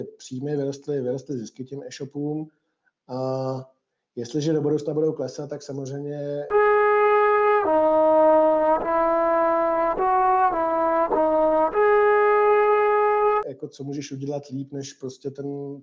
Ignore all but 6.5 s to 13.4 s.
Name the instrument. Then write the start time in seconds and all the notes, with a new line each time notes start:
trombone
6.50 G#4
7.65 D#4
8.81 E4
9.98 F#4
10.52 E4
11.14 D#4
11.72 G#4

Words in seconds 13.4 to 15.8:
jako co můžeš udělat líp, než prostě ten